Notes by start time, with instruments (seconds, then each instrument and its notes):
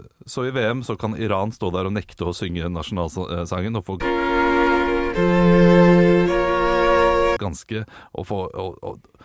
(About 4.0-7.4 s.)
4.00 cello A#3, viola C#4, violin F4 A#4
5.13 cello F3, viola F4, violin A4 C5
6.26 cello A#3, violin A#4 C#5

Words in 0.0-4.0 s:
Så i VM så kan Iran stå der og nekte å synge nasjonalsangen og få